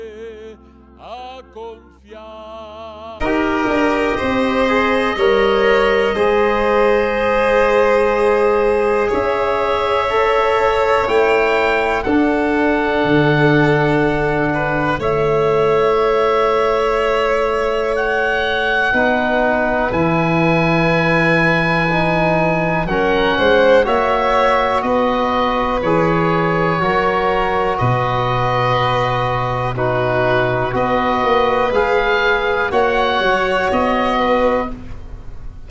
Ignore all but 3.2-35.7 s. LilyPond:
<<
  \new Staff \with { instrumentName = "oboe" } { \time 4/4 \tempo 4 = 61 dis''1~ | dis''2 e''2 | g''4 fis''2. | e''2. fis''4~ |
fis''4 gis''2. | fis''4 e''4 dis''4 cis''4~ | cis''4 dis''2 b'4 | dis''4 f''4 fis''4 dis''4 | }
  \new Staff \with { instrumentName = "violin" } { \time 4/4 ais'4 c''4 cis''4 c''4~ | c''2 cis''2~ | cis''4 a'2~ a'8 b'8 | cis''1 |
b'1 | ais'8 c''8 cis''4 b'2 | ais'4 b'2 fis'4 | b'2 cis''4. b'8 | }
  \new Staff \with { instrumentName = "trombone" } { \time 4/4 g'4. gis'8 ais'4 gis'4~ | gis'2. a'4 | e'4 d'2. | e'1 |
dis'4 e'2 dis'4 | cis'4 fis'2 gis'4 | fis'2. dis'4 | fis'4 gis'4 fis'2 | }
  \new Staff \with { instrumentName = "tuba" } { \time 4/4 dis'8 d'8 c'4 g4 gis4~ | gis2 cis'2 | a4 d'4 d2 | a1 |
b4 e2. | fis8 gis8 ais4 b4 e4 | fis4 b,2. | b8 ais8 gis4 ais8 fis8 b4 | }
>>